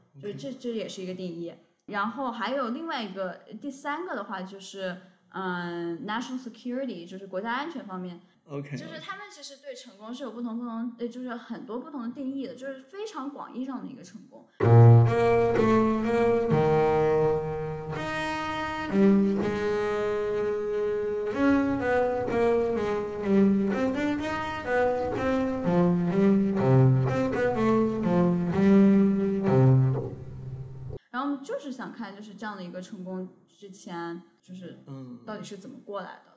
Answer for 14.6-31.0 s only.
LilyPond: \new Staff \with { instrumentName = "double bass" } { \time 4/4 \tempo 4 = 125 ais,4 ais4 a4 ais4 | dis2. dis'4~ | dis'4 g4 gis2~ | gis2 cis'4 b4 |
ais4 gis4 g4 c'8 d'8 | dis'4 b4 c'4 f4 | g4 c4 c'8 b8 a4 | f4 g2 c4 | }